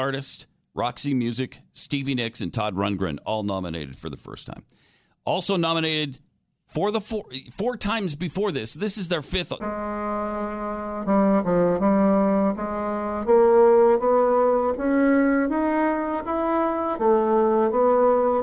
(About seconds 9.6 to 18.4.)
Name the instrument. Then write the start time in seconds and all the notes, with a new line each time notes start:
bassoon
9.60 G#3
11.05 G3
11.44 F3
11.79 G3
12.56 G#3
13.25 A#3
13.99 B3
14.78 C#4
15.49 D#4
16.25 E4
16.98 A3
17.70 B3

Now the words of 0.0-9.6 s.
artist, Roxy Music, Stevie Nicks, and Todd Rundgren, all nominated for the first time. Also nominated for the four, four times before this. This is their fifth